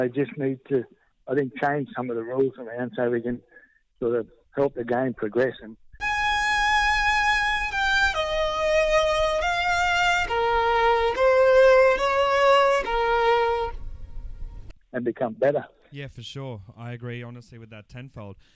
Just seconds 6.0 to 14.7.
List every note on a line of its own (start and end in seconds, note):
6.00 7.71 G#5
7.71 8.14 G5
8.14 9.41 D#5
9.41 10.27 F5
10.28 11.14 A#4
11.15 11.97 C5
11.97 12.83 C#5
12.85 13.70 A#4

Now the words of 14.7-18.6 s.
and become better. Yeah, for sure. I agree honestly with that tenfold.